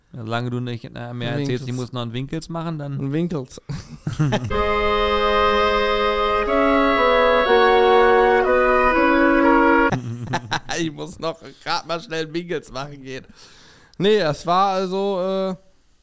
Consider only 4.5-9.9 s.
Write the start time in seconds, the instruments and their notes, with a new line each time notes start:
4.50 bassoon G#3, clarinet G#4, oboe C5, flute D#5
6.46 bassoon C#4, oboe C#5, flute E5
6.96 bassoon B3
7.45 bassoon A#3, clarinet F#4, flute F#5
8.43 bassoon B3, oboe B4, flute D#5
8.90 bassoon C#4, clarinet E4, flute C#5
9.43 oboe A#4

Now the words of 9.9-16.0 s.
ich muss noch gerade mal schnell Winkels machen gehen. Nee, es war also, äh,